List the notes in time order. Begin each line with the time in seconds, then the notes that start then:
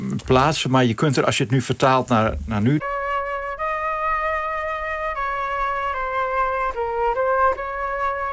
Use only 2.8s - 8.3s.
2.80 C#5
3.57 D#5
5.15 C#5
5.93 C5
6.75 A#4
7.15 C5
7.56 C#5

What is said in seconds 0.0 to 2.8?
plaatsen... maar je kunt er, als je het nu vertaalt naar, naar nu...